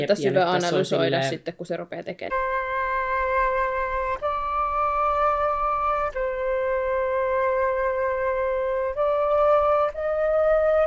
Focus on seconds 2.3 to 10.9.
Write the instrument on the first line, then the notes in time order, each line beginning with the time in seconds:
flute
2.30 C5
4.20 D5
6.14 C5
8.95 D5
9.94 D#5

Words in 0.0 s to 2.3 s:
Jep, tätä ja nyt syvä tässä on analysoida silleen- sitten, kun se rupeaa tekemään